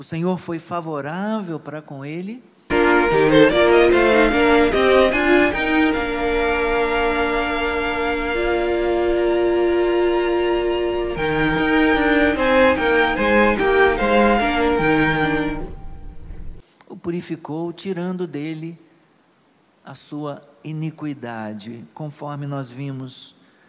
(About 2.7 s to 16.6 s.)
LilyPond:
<<
  \new Staff \with { instrumentName = "violin" } { \time 4/4 \tempo 4 = 149 ais'4. c''8 d''8 dis''8 f''4~ | f''4 dis''4 gis''4 g''4 | f''1~ | f''1 |
ais''1~ | ais''4 g''2. | gis''4 g''4 gis''4 g''4 | f''2 g''2 | }
  \new Staff \with { instrumentName = "violin" } { \time 4/4 f'4 g'8 a'8 ais'4 c''4 | ais'4 g'4 f'4 ais'4~ | ais'1~ | ais'2 d''2~ |
d''1~ | d''4 ais'2. | c''4 ais'4 c''4 g'4 | c''4 ais'2. | }
  \new Staff \with { instrumentName = "viola" } { \time 4/4 d'4 dis'4 f'4. dis'8 | d'4 c'4 f'4 dis'4 | d'1~ | d'2 f'2~ |
f'1~ | f'4 dis'2.~ | dis'1~ | dis'4 d'4 dis'4 d'4 | }
  \new Staff \with { instrumentName = "cello" } { \time 4/4 ais4 dis4 ais4 a4 | ais4 c'4 d'4 dis'4 | ais1~ | ais1~ |
ais1~ | ais4 dis4 dis'4 d'4 | c'4 ais4 gis4 ais4 | gis4 ais4 dis2 | }
>>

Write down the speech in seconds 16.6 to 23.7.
o purificou, tirando dele a sua iniquidade, conforme nós vimos